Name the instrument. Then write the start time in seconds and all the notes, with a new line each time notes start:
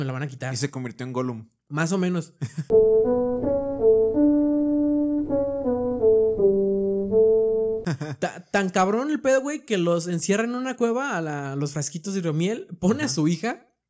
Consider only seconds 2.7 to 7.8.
tuba
2.70 A3
3.04 B3
3.42 C#4
3.79 A3
4.13 D4
5.29 C#4
5.64 B3
5.99 A3
6.37 G3
7.10 A3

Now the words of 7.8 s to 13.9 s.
Ta- tan cabrón el pedo, güey, que los encierra en una cueva a la- los frasquitos de hidromiel, pone a su hija